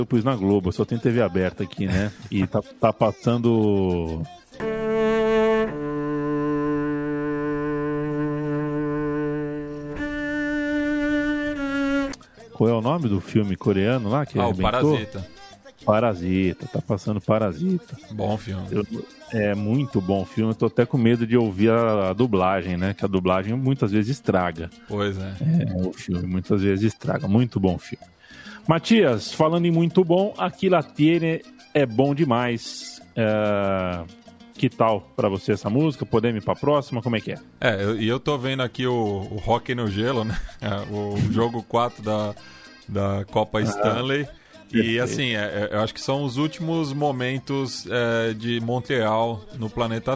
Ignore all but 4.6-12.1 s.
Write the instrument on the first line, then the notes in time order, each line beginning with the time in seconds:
cello
4.60 A3
5.68 D3
9.98 D4
11.56 C#4